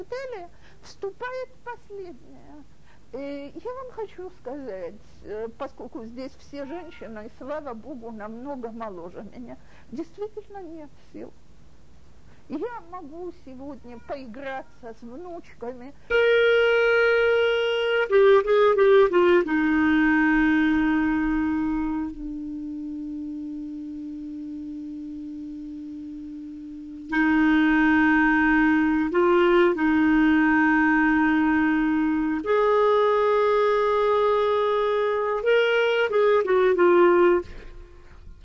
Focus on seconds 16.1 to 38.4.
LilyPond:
\new Staff \with { instrumentName = "clarinet" } { \time 4/4 \tempo 4 = 90 ais'2. g'8 gis'8 | g'8 f'8 dis'2.~ | dis'4 d'2.~ | d'1~ |
d'8 dis'2. f'8~ | f'8 dis'2.~ dis'8~ | dis'8 gis'2.~ gis'8~ | gis'4 ais'4 gis'8 fis'8 f'4 | }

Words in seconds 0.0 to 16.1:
далее, вступает последнее. И я вам хочу сказать, э, поскольку здесь все женщины, и слава Богу, намного моложе меня, действительно нет сил. Я могу сегодня поиграться с внучками